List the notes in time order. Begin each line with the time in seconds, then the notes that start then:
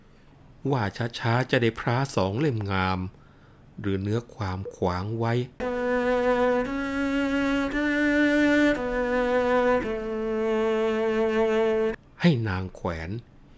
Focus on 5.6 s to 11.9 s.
5.60 B3
6.65 C#4
7.72 D4
8.75 B3
9.83 A3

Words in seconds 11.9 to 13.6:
ให้นางแขวน